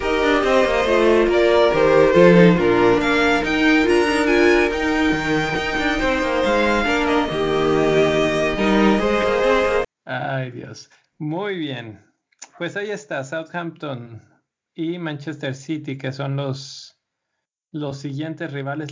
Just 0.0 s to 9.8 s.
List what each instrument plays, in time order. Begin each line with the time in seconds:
0.00 cello D#4, viola G4, violin A#4 D#5
0.22 cello D4
0.43 cello C4, violin C5
0.64 cello A#3
0.84 cello A3, viola F4
1.27 cello A#3, violin A#4 D5
1.72 cello D#3, viola G4, violin C5
2.12 cello F3, viola F4, violin A4
2.34 viola D#4
2.55 cello A#2, viola D4, violin F4 A#4
2.97 cello A#3, violin A#4 F5
3.42 viola D#4, cello D#4, violin G5
3.83 cello D4, viola F4, violin A#5
4.09 viola D#4
4.26 viola F4, violin G#5
4.70 cello D#4, viola D#4, violin G5
5.12 cello D#3
5.56 cello D#4
5.78 cello D4
5.98 cello C4, violin C5
6.22 cello A#3
6.43 cello G#3, violin F5
6.84 cello A#3, viola D4, violin A#4
7.06 violin D#5
7.27 cello D#3, viola A#3, violin G4
8.56 cello G3, viola D#4, violin A#4
8.98 cello G#3, viola G#4, violin C5
9.23 cello A#3
9.43 cello C4
9.65 cello A#3